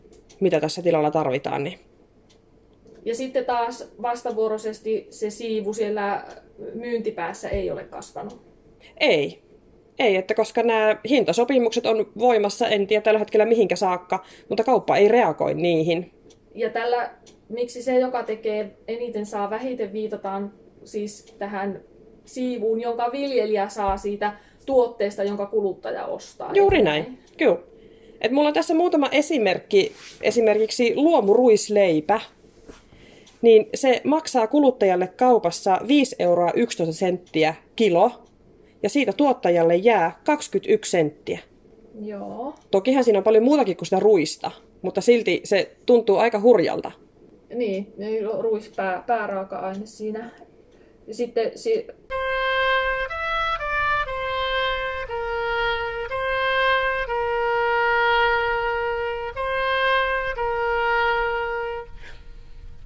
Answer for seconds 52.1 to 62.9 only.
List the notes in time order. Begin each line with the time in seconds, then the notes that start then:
52.10 C5
53.09 E5
53.59 D5
54.06 C5
55.08 A#4
56.10 C5
57.07 A#4
59.35 C5
60.36 A#4